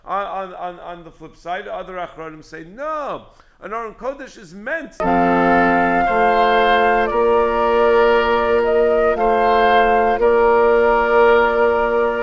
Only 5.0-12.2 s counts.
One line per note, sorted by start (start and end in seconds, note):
5.00 6.06 F3
5.00 6.05 C4
5.00 6.03 A4
5.00 7.05 F5
6.05 7.11 A3
6.05 12.22 F4
6.05 7.09 C5
7.05 9.15 A#3
7.05 9.17 A#4
7.05 8.61 D5
8.63 9.15 D#5
9.15 10.18 A3
9.15 10.20 C5
9.15 10.19 F5
10.18 12.22 A#3
10.18 12.22 A#4
10.18 12.22 D5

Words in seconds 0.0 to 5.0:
On, on, on the flip side, other Achronim say, no, an Aron Kodesh is meant